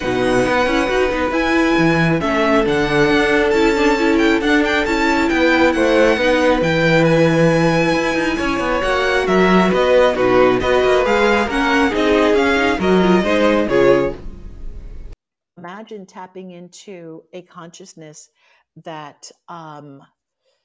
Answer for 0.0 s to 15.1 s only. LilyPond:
<<
  \new Staff \with { instrumentName = "violin" } { \time 4/4 \tempo 4 = 136 fis''2. gis''4~ | gis''4 e''4 fis''2 | a''4. g''8 fis''8 g''8 a''4 | g''4 fis''2 g''4 |
gis''1 | fis''4 e''4 dis''4 b'4 | dis''4 f''4 fis''4 dis''4 | f''4 dis''2 cis''4 | }
  \new Staff \with { instrumentName = "violin" } { \time 4/4 b'1~ | b'4 a'2.~ | a'1 | b'4 c''4 b'2~ |
b'2. cis''4~ | cis''4 ais'4 b'4 fis'4 | b'2 ais'4 gis'4~ | gis'4 ais'4 c''4 gis'4 | }
  \new Staff \with { instrumentName = "viola" } { \time 4/4 dis'4. e'8 fis'8 dis'8 e'4~ | e'4 cis'4 d'2 | e'8 d'8 e'4 d'4 e'4~ | e'2 dis'4 e'4~ |
e'1 | fis'2. dis'4 | fis'4 gis'4 cis'4 dis'4 | cis'8 dis'8 fis'8 f'8 dis'4 f'4 | }
  \new Staff \with { instrumentName = "cello" } { \time 4/4 b,4 b8 cis'8 dis'8 b8 e'4 | e4 a4 d4 d'4 | cis'2 d'4 cis'4 | b4 a4 b4 e4~ |
e2 e'8 dis'8 cis'8 b8 | ais4 fis4 b4 b,4 | b8 ais8 gis4 ais4 c'4 | cis'4 fis4 gis4 cis4 | }
>>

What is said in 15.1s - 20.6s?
imagine tapping into a consciousness that um,